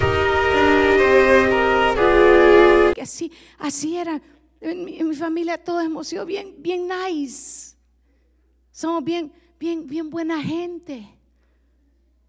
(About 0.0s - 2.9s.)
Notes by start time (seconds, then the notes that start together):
0.00 D#4 G4 A#4 D#5
0.52 D4
0.97 C4 C5
1.50 A#4
1.95 B3 F4 G#4 D5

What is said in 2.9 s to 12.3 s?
que así, así era. En mi, familia todos hemos sido bien, bien nice. Somos bien, bien, bien buena gente.